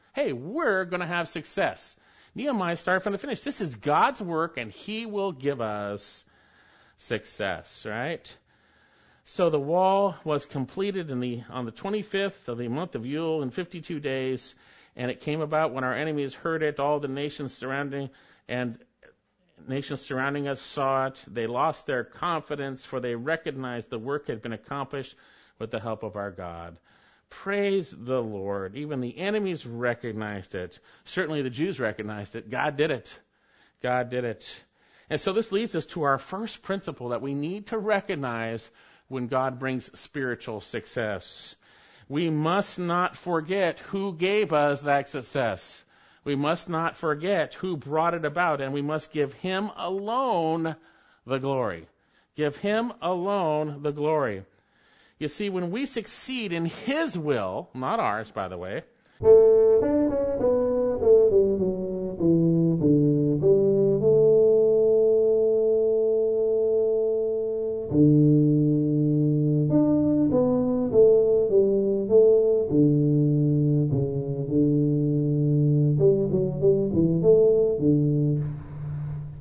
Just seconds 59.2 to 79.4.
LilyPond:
\new Staff \with { instrumentName = "tuba" } { \time 4/4 \tempo 4 = 100 a4 d'8 cis'8 b4 a8 g8 | fis4 e4 d4 g4 | a1~ | a2~ a8 d4.~ |
d4. d'4 b4 a8~ | a8 g4 a4 d4.~ | d8 cis4 d2~ d8 | g8 fis8 g8 e8 a4 d4 | }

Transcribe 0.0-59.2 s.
Hey, we're going to have success. Nehemiah started from the finish. This is God's work, and he will give us success, right? So the wall was completed the, on the 25th of the month of Elul in 52 days, and it came about when our enemies heard it, all the nations surrounding and nations surrounding us saw it. They lost their confidence, for they recognized the work had been accomplished with the help of our God. Praise the Lord. Even the enemies recognized it. Certainly the Jews recognized it. God did it. God did it. And so this leads us to our first principle that we need to recognize when God brings spiritual success. We must not forget who gave us that success. We must not forget who brought it about, and we must give Him alone the glory. Give Him alone the glory. You see, when we succeed in His will, not ours, by the way,